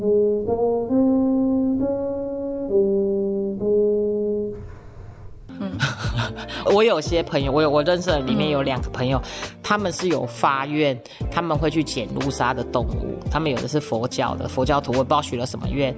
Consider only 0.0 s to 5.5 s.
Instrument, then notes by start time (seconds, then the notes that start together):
tuba
0.00 G#3
0.47 A#3
0.89 C4
1.79 C#4
2.69 G3
3.59 G#3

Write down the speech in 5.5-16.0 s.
嗯，我有些朋友，我有我认识的里面有两个朋友，他们是有发愿，他们会去捡路杀的动物。他们有的是佛教的佛教徒，我不知道许了什么愿。